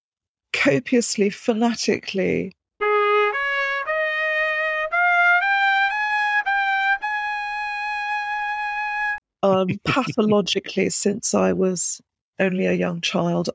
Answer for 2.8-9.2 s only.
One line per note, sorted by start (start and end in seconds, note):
2.80 3.32 G#4
3.32 3.84 C#5
3.86 4.90 D#5
4.91 5.41 F5
5.41 5.90 G5
5.90 6.42 G#5
6.45 6.97 G5
7.01 9.18 G#5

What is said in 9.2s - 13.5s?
um, pathologically since I was only a young child.